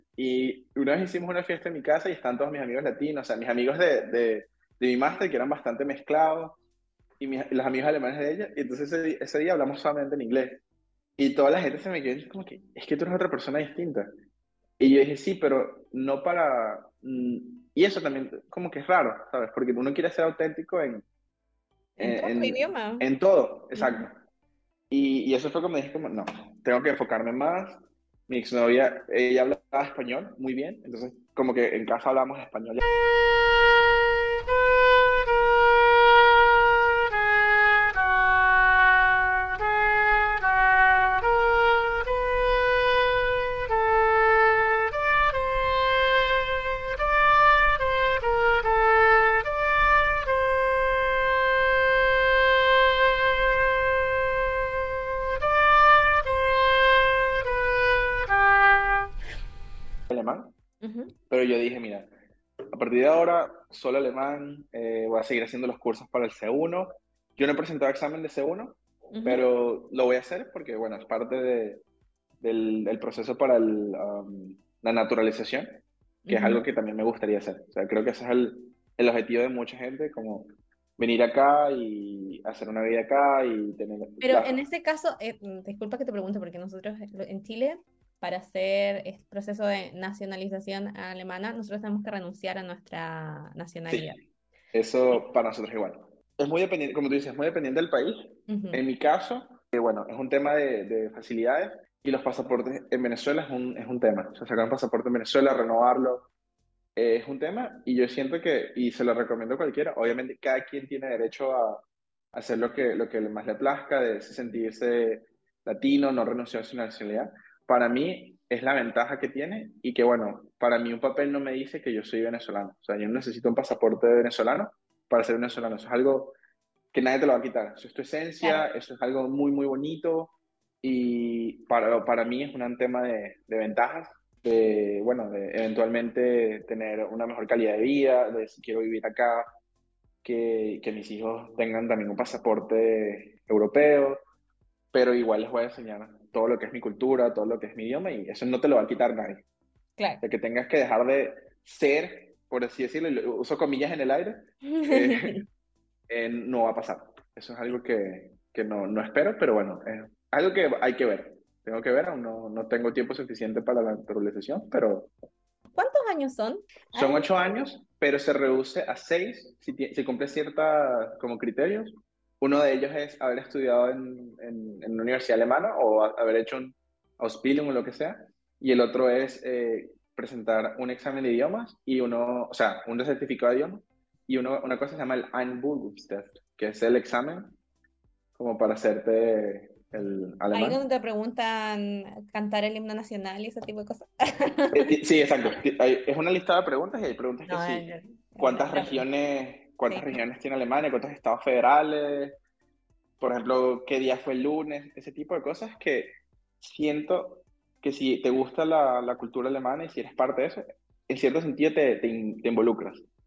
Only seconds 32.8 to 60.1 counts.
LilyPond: \new Staff \with { instrumentName = "oboe" } { \time 4/4 \tempo 4 = 73 ais'2 b'4 ais'4~ | ais'4~ ais'16 gis'4 fis'4.~ fis'16~ | fis'16 gis'4 fis'4 ais'4 b'8.~ | b'4~ b'16 a'4. d''8 c''8.~ |
c''4~ c''16 d''4 c''8 ais'8 a'8.~ | a'16 d''4 c''2~ c''8.~ | c''2.~ c''8 d''8~ | d''8 c''4. b'4 g'4 | }